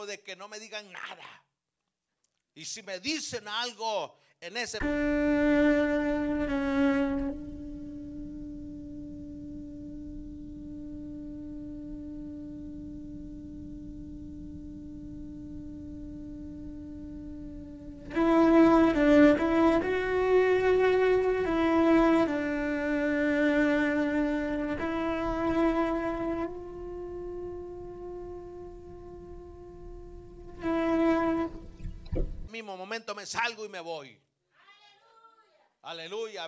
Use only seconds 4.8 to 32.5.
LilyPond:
\new Staff \with { instrumentName = "cello" } { \time 4/4 \tempo 4 = 72 d'2 cis'4 d'4~ | d'1~ | d'1~ | d'1 |
e'4 d'8 e'8 fis'2 | e'4 d'2. | e'2 f'2~ | f'2. e'4 | }